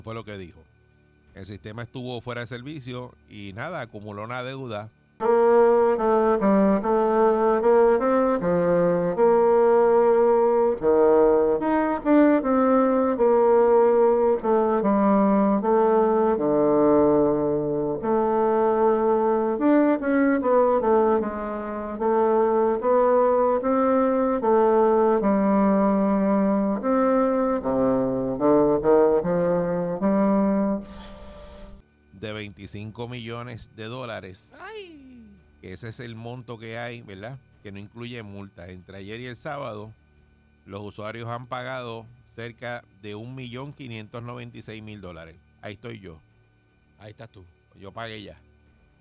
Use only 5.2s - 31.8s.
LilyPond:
\new Staff \with { instrumentName = "bassoon" } { \time 4/4 \tempo 4 = 75 ais4 a8 g8 a4 ais8 c'8 | f4 ais2 dis4 | dis'8 d'8 c'4 ais4. a8 | g4 a4 d2 |
a2 d'8 cis'8 b8 a8 | gis4 a4 b4 c'4 | a4 g2 c'4 | c4 d8 dis8 f4 g4 | }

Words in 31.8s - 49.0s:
de 25 millones de dólares. Que ese es el monto que hay, ¿verdad? Que no incluye multas. Entre ayer y el sábado, los usuarios han pagado cerca de 1.596.000 dólares. Ahí estoy yo. Ahí estás tú. Yo pagué ya.